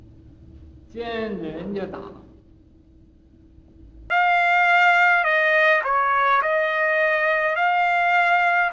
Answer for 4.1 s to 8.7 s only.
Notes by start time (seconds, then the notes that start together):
4.10 F5
5.24 D#5
5.84 C#5
6.42 D#5
7.55 F5